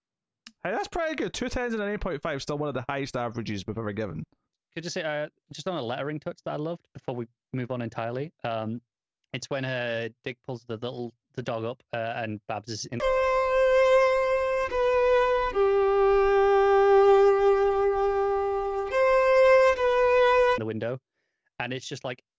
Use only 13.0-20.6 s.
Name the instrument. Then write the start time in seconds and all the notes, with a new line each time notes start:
violin
13.00 C5
14.71 B4
15.52 G4
18.91 C5
19.76 B4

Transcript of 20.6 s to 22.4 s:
the window, and it's just like